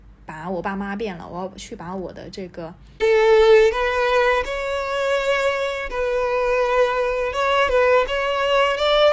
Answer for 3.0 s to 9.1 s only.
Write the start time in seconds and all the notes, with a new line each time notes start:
3.00 A4
3.71 B4
4.45 C#5
5.90 B4
7.32 C#5
7.69 B4
8.07 C#5
8.77 D5